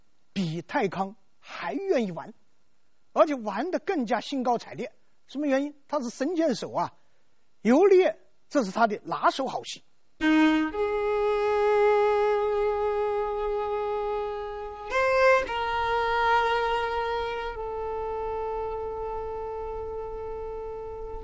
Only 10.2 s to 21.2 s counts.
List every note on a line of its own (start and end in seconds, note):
10.20 10.71 D#4
10.71 14.90 G#4
14.90 15.43 C5
15.47 17.55 A#4
17.55 21.23 A4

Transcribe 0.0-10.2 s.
比太康还愿意玩，而且玩的更加兴高采烈。什么原因？他是神箭手啊，游猎这是他的拿手好戏。